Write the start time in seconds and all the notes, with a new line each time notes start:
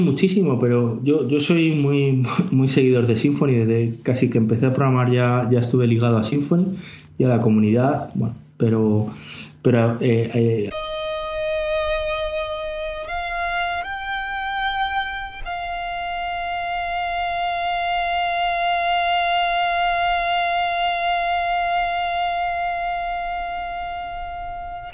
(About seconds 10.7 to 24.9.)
10.71 D#5
13.07 F5
13.84 G5
15.44 F5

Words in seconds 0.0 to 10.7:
muchísimo, pero yo, yo soy muy, muy seguidor de Symfony. Desde casi que empecé a programar ya, ya estuve ligado a Symfony y a la comunidad, bueno, pero pero eh, eh,